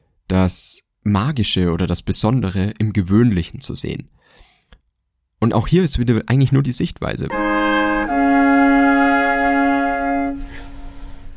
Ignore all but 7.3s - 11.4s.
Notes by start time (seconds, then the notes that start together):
7.30 G#3 D#4 C5 G#5
8.06 C#4 G#4 F5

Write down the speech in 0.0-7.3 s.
das Magische oder das Besondere im Gewöhnlichen zu sehen. Und auch hier ist wieder eigentlich nur die Sichtweise.